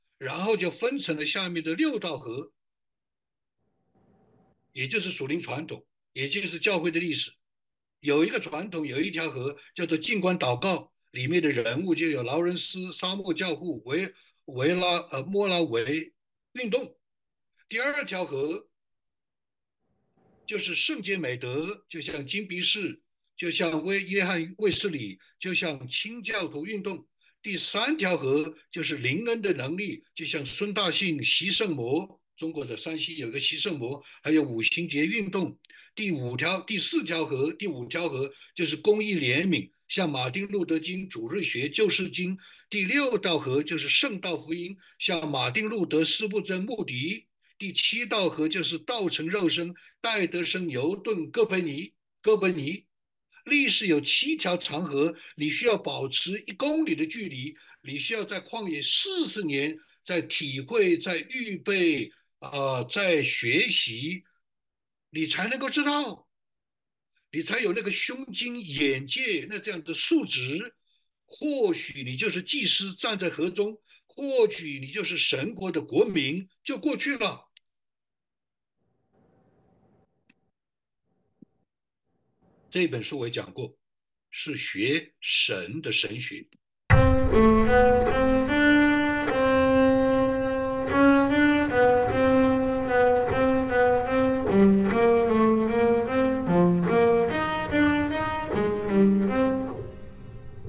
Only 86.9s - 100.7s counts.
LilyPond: \new Staff \with { instrumentName = "double bass" } { \time 4/4 \tempo 4 = 150 c'4 a4 b4 c'4 | d'2 c'2~ | c'2 cis'4 d'4 | b4 c'2 b4 |
c'4 b4 c'4 g4 | ais4 a4 ais4 c'4 | f4 ais4 dis'4 d'4 | dis'4 gis4 g4 c'4 | }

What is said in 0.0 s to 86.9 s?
然后就分成了下面的六道河，也就是属灵传统，也就是教会的历史。有一个传统，有一条河叫做静观祷告，里面的人物就有劳伦斯、沙漠教父、维维拉呃莫拉维运动。第二条河就是圣洁美德，就像金鼻士，就像威约翰卫斯理，就像清教徒运动。第三条河就是灵恩的能力，就像孙大信、习圣魔，中国的山西有个习圣魔，还有五行节运动。第五条、第四条河，第五条河就是公益怜悯，像马丁路德金主日学救世经。第六道河就是圣道福音，像马丁路德斯布真穆迪。第七道河就是道成肉身戴德生牛顿哥本尼哥本尼。历史有七条长河，你需要保持一公里的距离，你需要在旷野四十年，在体会，在预备，啊，在学习，你才能够知道，你才有那个胸襟、眼界，那这样的素质。或许你就是祭司站在河中，或许你就是神国的国民，就过去了。这本书我也讲过，是学神的神学。